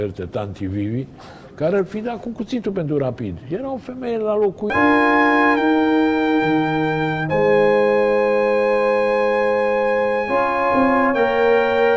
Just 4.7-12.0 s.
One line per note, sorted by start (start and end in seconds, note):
4.70 5.57 D4
4.70 5.59 F4
4.70 7.28 A#4
4.70 5.56 G#5
5.56 6.41 D#4
5.56 10.28 D#4
5.56 7.27 G5
6.41 7.27 D#3
7.28 10.28 G#3
7.28 10.27 C5
7.28 11.14 G#5
10.27 10.71 C#4
10.27 11.14 F4
10.27 11.97 C#5
10.73 11.14 C4
11.14 11.97 A#3
11.14 11.97 A#4
11.14 11.97 G5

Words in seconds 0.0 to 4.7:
ierte, tanti Vivi, care ar fi dat cu cuțitul pentru rapid. Era o femeie la locul